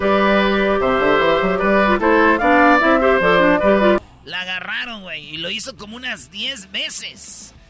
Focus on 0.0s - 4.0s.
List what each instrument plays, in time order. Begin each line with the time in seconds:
0.00 bassoon G3, clarinet G4, oboe B4, flute D5
0.80 bassoon C3, oboe C5, flute E5
0.99 bassoon D3
1.19 bassoon E3
1.41 bassoon F#3
1.58 bassoon G3, oboe B4, flute D5
1.87 clarinet F4
1.99 bassoon A3, clarinet E4, oboe A4, flute C5
2.37 bassoon B3, clarinet D4, oboe D5, flute F5
2.79 bassoon C4, clarinet E4, flute E5
3.00 clarinet G4, oboe C5
3.20 bassoon F3, clarinet A4, flute D5
3.38 clarinet D4
3.59 bassoon G3, clarinet G4, oboe B4
3.81 clarinet F4